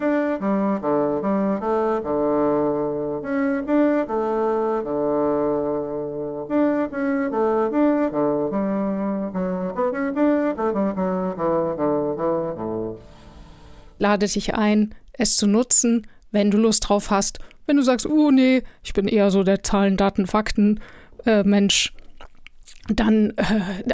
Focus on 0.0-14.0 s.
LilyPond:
\new Staff \with { instrumentName = "bassoon" } { \time 4/4 \tempo 4 = 148 d'4 g4 d4 g4 | a4 d2. | cis'4 d'4 a2 | d1 |
d'4 cis'4 a4 d'4 | d4 g2 fis4 | b8 cis'8 d'4 a8 g8 fis4 | e4 d4 e4 a,4 | }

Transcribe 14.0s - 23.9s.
lade dich ein, es zu nutzen, wenn du Lust drauf hast. Wenn du sagst, oh nee, ich bin eher so der Zahlen, Daten, Fakten äh, Mensch, dann, äh,